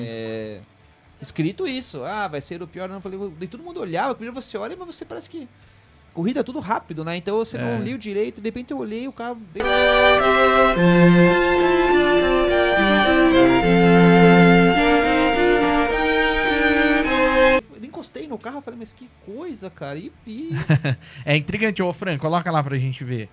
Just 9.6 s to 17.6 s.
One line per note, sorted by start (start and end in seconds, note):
9.60 10.17 B3
9.60 10.75 G4
9.60 10.19 G5
9.66 10.21 D5
10.19 10.75 C4
10.19 11.93 C5
10.19 10.76 E5
10.75 11.30 F3
10.75 12.75 F4
10.75 12.48 A5
11.30 11.59 F4
11.61 11.89 E4
11.91 12.19 D4
11.91 13.31 D5
12.20 12.48 C4
12.48 12.76 A#3
12.48 13.35 G5
12.76 13.03 G3
12.76 12.88 E4
12.88 13.02 D4
13.03 13.32 C4
13.03 13.63 E4
13.31 13.61 C3
13.31 13.45 C5
13.31 15.92 F5
13.47 13.62 A#4
13.62 14.75 F3
13.62 14.75 C4
13.62 14.76 A4
14.75 15.03 A#3
14.75 15.02 D4
14.75 17.07 A#4
15.02 15.33 C4
15.02 15.30 D#4
15.34 15.63 D4
15.34 15.59 F4
15.59 15.90 A#3
15.59 15.87 D4
15.89 17.59 D#4
15.89 16.47 D#4
15.89 17.03 G5
16.48 17.04 D4
17.03 17.59 C4
17.03 17.59 C5
17.03 17.59 G#5